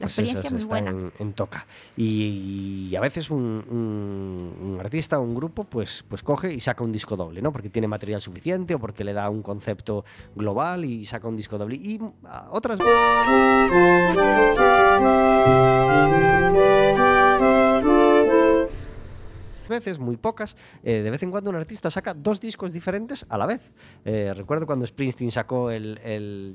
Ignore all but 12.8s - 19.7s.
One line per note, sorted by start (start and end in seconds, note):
12.80 13.26 A#3
12.80 13.26 A#4
12.80 13.23 D5
12.80 13.71 A#5
13.26 13.69 C4
13.26 13.69 G4
13.26 13.68 E5
13.68 14.12 F3
13.68 14.02 F4
13.68 14.12 C5
13.68 14.14 A5
14.03 14.14 E4
14.12 14.34 G3
14.12 14.56 D4
14.12 14.23 D5
14.12 14.55 G5
14.23 14.33 B4
14.34 14.56 A3
14.34 14.56 C5
14.55 14.77 B3
14.55 17.82 G4
14.55 14.99 D5
14.55 14.99 F5
14.77 14.98 G3
14.98 15.41 C4
14.98 16.51 C5
14.98 15.86 E5
15.45 15.88 C3
15.86 16.07 D3
15.86 16.08 F5
16.07 16.29 E3
16.07 16.52 G5
16.32 16.52 F3
16.52 16.96 G3
16.52 16.96 B4
16.52 16.94 D5
16.94 17.38 B3
16.94 17.39 D5
16.94 17.38 G5
17.38 17.81 C4
17.38 17.81 C5
17.38 17.82 E5
17.81 18.24 D4
17.81 18.25 F4
17.81 18.68 A4
17.81 18.25 D5
18.24 18.67 A3
18.24 18.69 E4
18.24 18.69 C5